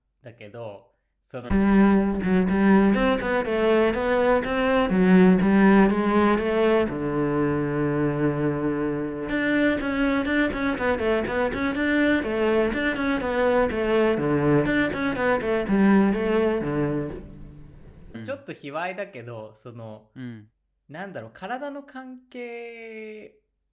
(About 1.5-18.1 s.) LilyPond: \new Staff \with { instrumentName = "cello" } { \time 4/4 \tempo 4 = 123 g4. fis8 g4 c'8 b8 | a4 b4 c'4 fis4 | g4 gis4 a4 d4~ | d1 |
d'4 cis'4 d'8 cis'8 b8 a8 | b8 cis'8 d'4 a4 d'8 cis'8 | b4 a4 d4 d'8 cis'8 | b8 a8 g4 a4 d4 | }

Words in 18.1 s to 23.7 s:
のちょっと卑猥だけど、そのうん。なんだろう体の関係